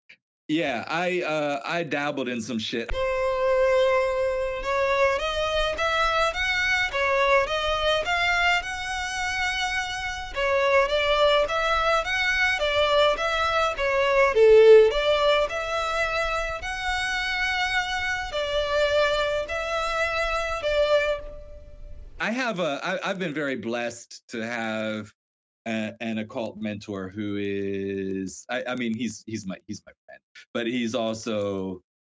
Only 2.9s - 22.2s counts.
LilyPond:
\new Staff \with { instrumentName = "violin" } { \time 4/4 \tempo 4 = 105 c''2. cis''4 | dis''4 e''4 fis''4 cis''4 | dis''4 f''4 fis''2~ | fis''4 cis''4 d''4 e''4 |
fis''4 d''4 e''4 cis''4 | a'4 d''4 e''2 | fis''2. d''4~ | d''4 e''2 d''4 | }